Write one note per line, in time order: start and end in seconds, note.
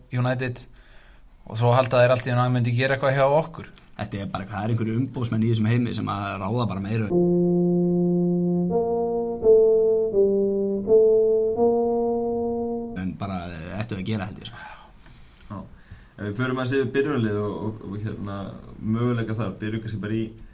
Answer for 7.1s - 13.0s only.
7.10 8.70 F3
8.70 9.41 A#3
9.42 10.12 A3
10.12 10.83 G3
10.87 11.56 A3
11.56 12.96 A#3